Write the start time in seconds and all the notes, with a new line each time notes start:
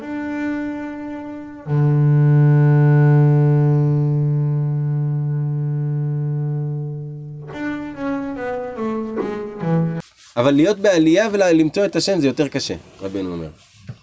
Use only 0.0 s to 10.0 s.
0.00 D4
1.66 D3
7.53 D4
7.95 C#4
8.36 B3
8.76 A3
9.20 G#3
9.61 E3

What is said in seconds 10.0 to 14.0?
אבל להיות בעלייה ולמצוא את השם זה יותר קשה, רבנו אומר.